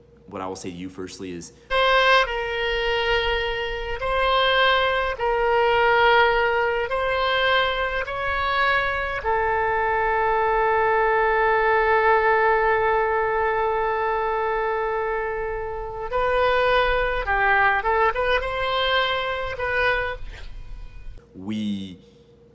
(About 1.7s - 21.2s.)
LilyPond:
\new Staff \with { instrumentName = "oboe" } { \time 4/4 \tempo 4 = 104 c''4 ais'2. | c''2 ais'2~ | ais'4 c''2 cis''4~ | cis''4 a'2.~ |
a'1~ | a'1~ | a'4 b'2 g'4 | a'8 b'8 c''2 b'4 | }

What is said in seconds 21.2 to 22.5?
we